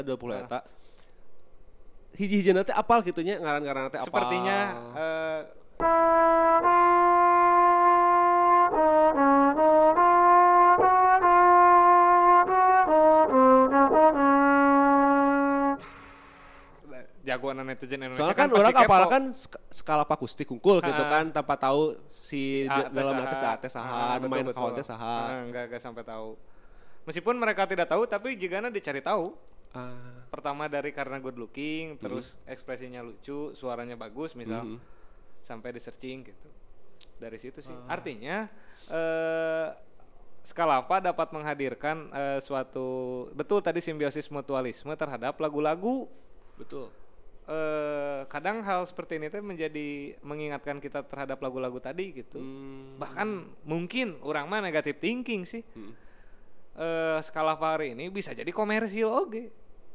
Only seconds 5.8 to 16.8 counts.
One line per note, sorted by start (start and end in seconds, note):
5.80 6.63 E4
6.63 8.71 F4
8.74 9.14 D#4
9.14 9.55 C#4
9.55 9.95 D#4
9.95 10.78 F4
10.81 11.21 F#4
11.21 12.46 F4
12.47 12.86 F#4
12.86 13.28 D#4
13.29 13.69 C4
13.69 13.90 C#4
13.92 14.13 D#4
14.13 15.80 C#4